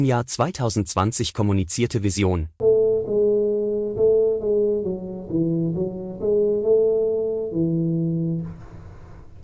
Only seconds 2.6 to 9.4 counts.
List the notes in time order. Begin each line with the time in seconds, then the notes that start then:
2.60 A3
3.06 G#3
3.96 A3
4.40 G#3
4.83 F#3
5.29 E3
5.75 F#3
6.21 G#3
6.63 A3
7.52 E3